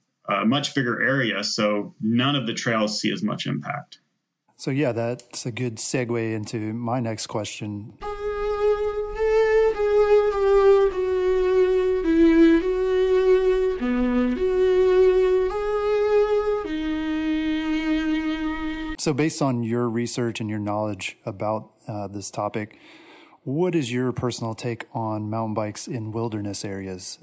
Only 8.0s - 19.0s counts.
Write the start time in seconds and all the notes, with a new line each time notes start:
8.02 G#4
9.16 A4
9.74 G#4
10.31 G4
10.91 F#4
12.04 E4
12.61 F#4
13.80 B3
14.36 F#4
15.49 G#4
16.65 D#4